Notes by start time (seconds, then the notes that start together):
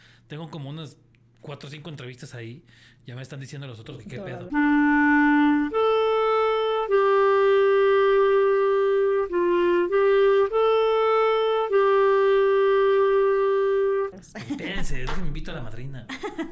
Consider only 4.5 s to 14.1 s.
4.50 D4
5.71 A4
6.88 G4
9.29 F4
9.89 G4
10.50 A4
11.69 G4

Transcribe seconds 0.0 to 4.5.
Tengo como unas cuatro o cinco entrevistas ahí. Ya me están diciendo los otros que qué pedo.